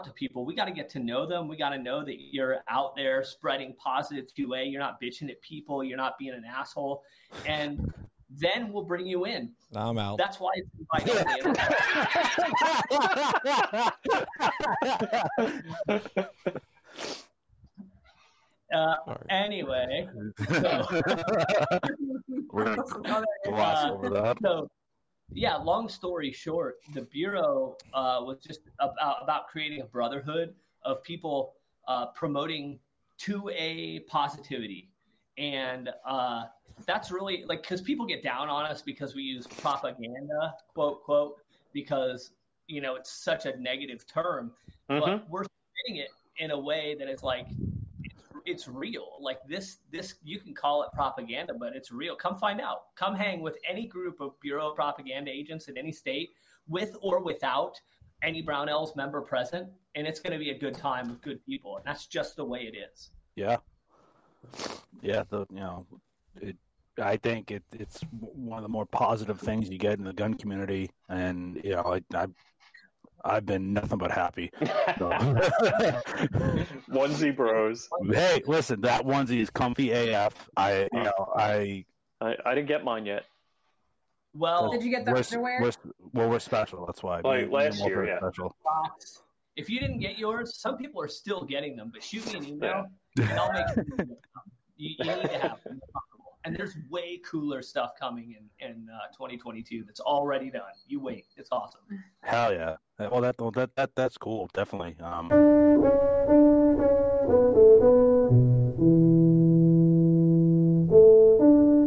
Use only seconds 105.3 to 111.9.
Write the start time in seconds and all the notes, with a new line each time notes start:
105.30 D4
105.82 C#4
106.27 D4
106.77 C#4
107.28 B3
107.54 A3
107.80 B3
108.29 B2
108.77 E3
110.90 A3
111.39 D4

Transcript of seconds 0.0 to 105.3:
to people. We got to get to know them. We got to know that you're out there spreading positive 2A. You're not bitching at people. You're not being an asshole. And then we'll bring you in. I'm out. That's why it's invite only. uh, anyway, so, We're gonna gloss uh, over that. so yeah, long story short, the bureau uh, was just about, about creating a brotherhood of people uh, promoting 2A positivity. And uh, that's really like because people get down on us because we use propaganda, quote, quote, because, you know, it's such a negative term. But we're saying it in a way that is like, it's, it's real. Like this, this you can call it propaganda, but it's real. Come find out. Come hang with any group of Bureau of Propaganda agents in any state, with or without any Brownells member present, and it's going to be a good time with good people. And that's just the way it is. Yeah, yeah. The you know, it, I think it, it's one of the more positive things you get in the gun community, and you know, I, I I've been nothing but happy. So- Onesie Bros. hey, listen, that onesie is comfy AF. I you know I I, I didn't get mine yet. Well, Did you get the we're, underwear? we're well we're special. That's why. Like Me- me last and Walter year, yeah. Special. If you didn't get yours, some people are still getting them. But shoot me an email, and I'll make sure you, you, you need to have them. And there's way cooler stuff coming in in uh, 2022 that's already done. You wait, it's awesome. Hell yeah. Well, that well, that that that's cool. Definitely. Um,